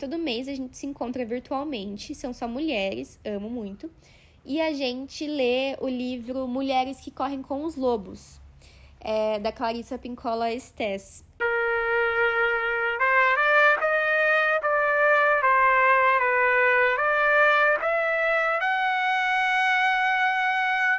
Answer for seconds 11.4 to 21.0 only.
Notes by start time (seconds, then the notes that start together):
11.40 A#4
12.99 C5
13.36 D5
13.80 D#5
14.62 D5
15.42 C5
16.19 B4
16.97 D5
17.81 E5
18.60 F#5